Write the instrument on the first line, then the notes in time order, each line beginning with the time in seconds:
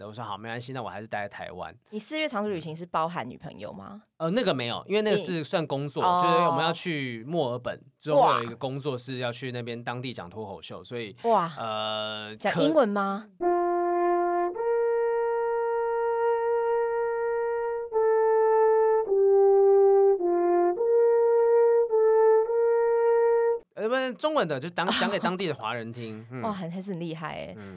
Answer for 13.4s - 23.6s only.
horn
13.40 F4
14.54 A#4
17.92 A4
19.07 G4
20.18 F4
20.76 A#4
21.89 A4
22.45 A#4